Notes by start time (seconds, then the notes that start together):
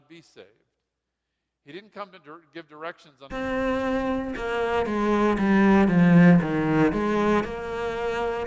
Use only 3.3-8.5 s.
3.30 C4
4.36 A#3
4.86 G#3
5.38 G3
5.88 F3
6.41 D#3
6.92 G#3
7.44 A#3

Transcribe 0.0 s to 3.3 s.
be saved. He didn't come to give directions on